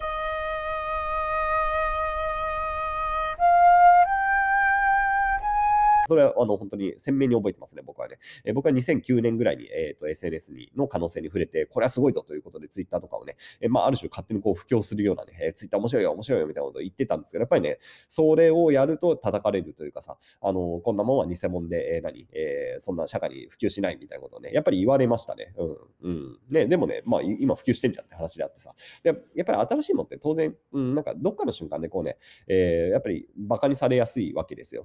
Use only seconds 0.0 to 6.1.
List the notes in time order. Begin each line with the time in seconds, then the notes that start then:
0.00 D#5
3.38 F5
4.04 G5
5.40 G#5